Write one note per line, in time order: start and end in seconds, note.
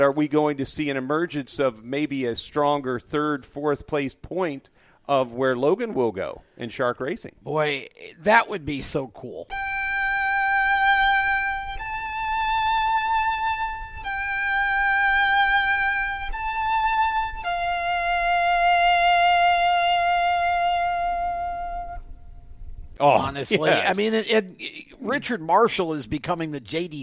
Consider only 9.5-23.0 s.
9.50 11.76 G5
11.78 14.03 A5
14.03 16.30 G5
16.32 17.43 A5
17.43 21.96 F5